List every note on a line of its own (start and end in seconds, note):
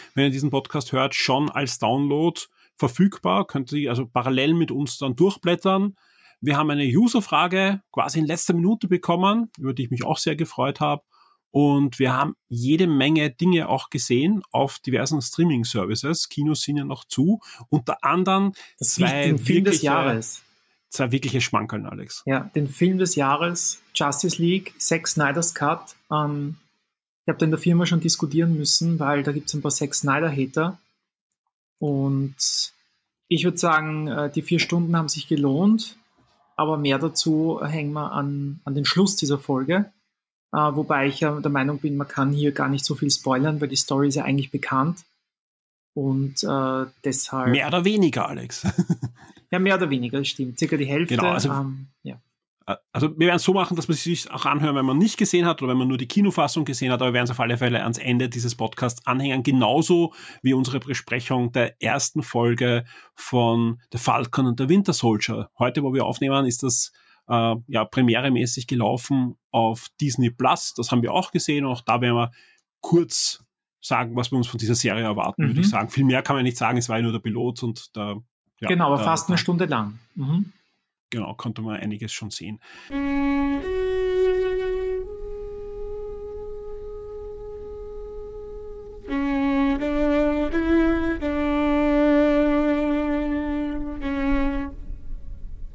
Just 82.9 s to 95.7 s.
82.90 83.61 C#4
83.62 85.02 F#4
85.02 89.08 G#4
89.08 89.79 C#4
89.79 90.50 D4
90.52 91.19 E4
91.19 94.00 D4
94.00 94.70 C#4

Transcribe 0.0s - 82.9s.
wenn ihr diesen Podcast hört, schon als Download verfügbar. Könnt ihr also parallel mit uns dann durchblättern. Wir haben eine User-Frage quasi in letzter Minute bekommen, über die ich mich auch sehr gefreut habe. Und wir haben jede Menge Dinge auch gesehen auf diversen Streaming-Services. Kinos sind ja noch zu. Unter anderem das zwei den Film des Jahres. Zwei wirkliche Schmankeln, Alex. Ja, den Film des Jahres, Justice League, Zack Snyder's Cut. Ähm, ich habe da in der Firma schon diskutieren müssen, weil da gibt es ein paar Zack Snyder-Hater. Und ich würde sagen, äh, die vier Stunden haben sich gelohnt aber mehr dazu hängen wir an, an den Schluss dieser Folge. Äh, wobei ich ja der Meinung bin, man kann hier gar nicht so viel spoilern, weil die Story ist ja eigentlich bekannt. Und äh, deshalb. Mehr oder weniger, Alex. ja, mehr oder weniger, das stimmt. Circa die Hälfte. Genau, also, ähm, ja. Also wir werden es so machen, dass man sich auch anhören, wenn man nicht gesehen hat oder wenn man nur die Kinofassung gesehen hat, aber wir werden es auf alle Fälle ans Ende dieses Podcasts anhängen, genauso wie unsere Besprechung der ersten Folge von The Falcon und der Winter Soldier. Heute, wo wir aufnehmen, ist das äh, ja premieremäßig gelaufen auf Disney Plus. Das haben wir auch gesehen und auch da werden wir kurz sagen, was wir uns von dieser Serie erwarten, mhm. würde ich sagen. Viel mehr kann man nicht sagen, es war ja nur der Pilot und der ja, genau, aber fast eine Stunde lang. Mhm genau, konnte man einiges schon sehen.